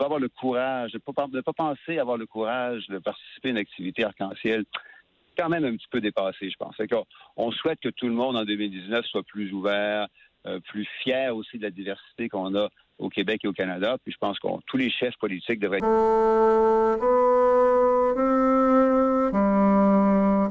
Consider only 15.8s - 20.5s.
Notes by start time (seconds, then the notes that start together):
15.80 A3
16.99 B3
18.14 C4
19.32 G3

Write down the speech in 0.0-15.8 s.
avoir le courage, ne pas, pas penser avoir le courage de participer à une activité arc-en-ciel, quand même un petit peu dépassé, je pense. On, on souhaite que tout le monde en 2019 soit plus ouvert, euh, plus fier aussi de la diversité qu'on a au Québec et au Canada. Puis je pense que tous les chefs politiques devraient